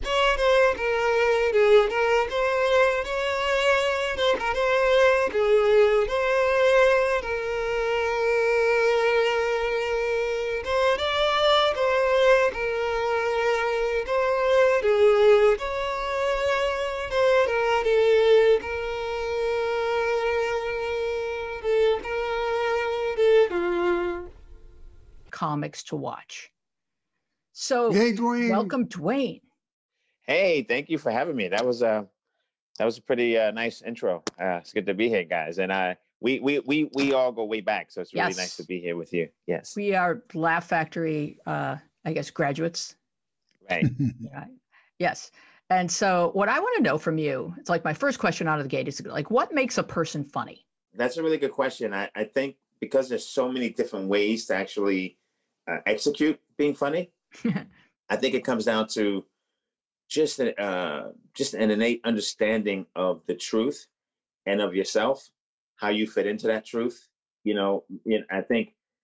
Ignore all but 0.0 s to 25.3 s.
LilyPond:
\new Staff \with { instrumentName = "violin" } { \time 4/4 \tempo 4 = 79 cis''8 c''8 ais'4 gis'8 ais'8 c''4 | cis''4. c''16 ais'16 c''4 gis'4 | c''4. ais'2~ ais'8~ | ais'2 c''8 d''4 c''8~ |
c''8 ais'2 c''4 gis'8~ | gis'8 cis''2 c''8 ais'8 a'8~ | a'8 ais'2.~ ais'8~ | ais'8 a'8 ais'4. a'8 f'4 | }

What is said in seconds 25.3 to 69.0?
comics to watch. So, hey, Dwayne. welcome, Dwayne. Hey, thank you for having me. That was a that was a pretty uh, nice intro. Uh, it's good to be here, guys. And I we we we we all go way back, so it's really Yes. nice to be here with you. Yes, We are Laugh Factory, uh, I guess, graduates. right. Yeah. Yes. And so, what I want to know from you, it's like my first question out of the gate is like, what makes a person funny? That's a really good question. I, I think because there's so many different ways to actually uh, execute being funny, I think it comes down to just a, uh, just an innate understanding of the truth and of yourself, how you fit into that truth. You know, you know, I think